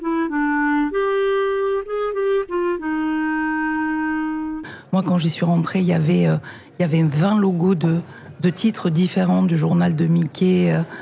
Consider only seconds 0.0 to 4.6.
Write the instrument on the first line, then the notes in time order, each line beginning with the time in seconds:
clarinet
0.00 E4
0.29 D4
0.91 G4
1.85 G#4
2.13 G4
2.48 F4
2.78 D#4